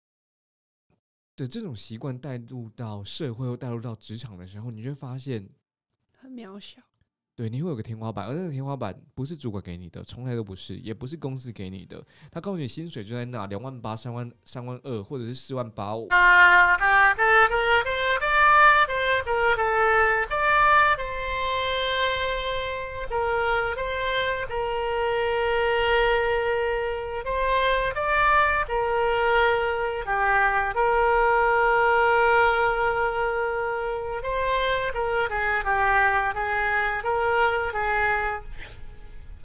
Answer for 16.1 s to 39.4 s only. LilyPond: \new Staff \with { instrumentName = "oboe" } { \time 4/4 \tempo 4 = 86 f'4 g'8 a'8 ais'8 c''8 d''4 | c''8 ais'8 a'4 d''4 c''4~ | c''2 ais'4 c''4 | ais'1 |
c''4 d''4 ais'2 | g'4 ais'2.~ | ais'2 c''4 ais'8 gis'8 | g'4 gis'4 ais'4 gis'4 | }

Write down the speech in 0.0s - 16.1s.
的这种习惯带入到社会或带入到职场的时候，你会发现，很渺小。对，你会有个天花板，而那个天花板不是主管给你的，从来都不是，也不是公司给你的。他告诉你薪水就在那，两万八、三万、三万二，或者是四万八，